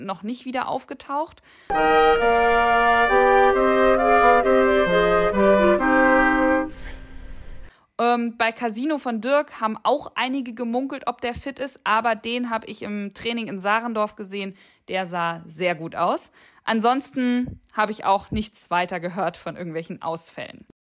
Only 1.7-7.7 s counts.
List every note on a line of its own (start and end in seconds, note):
1.70 2.17 D#3
1.70 3.09 A#4
1.70 2.18 D#5
1.70 2.15 G5
2.18 3.08 A#3
2.18 3.53 D5
2.18 3.08 F5
3.08 3.53 B3
3.08 3.99 G4
3.08 3.53 G5
3.53 4.20 C4
3.53 3.98 C5
3.53 3.97 D#5
3.97 4.41 G#4
3.97 4.43 D5
3.97 4.42 F5
4.20 4.43 B3
4.41 4.85 C4
4.41 4.86 G4
4.41 5.32 C5
4.41 4.65 D#5
4.65 4.88 D5
4.85 5.30 F3
4.85 5.34 G#4
4.85 5.34 D#5
5.32 5.77 G3
5.32 5.57 G4
5.32 5.77 B4
5.32 5.78 D5
5.58 5.78 F4
5.77 6.67 C4
5.77 6.68 D#4
5.77 6.69 G4
5.77 6.68 C5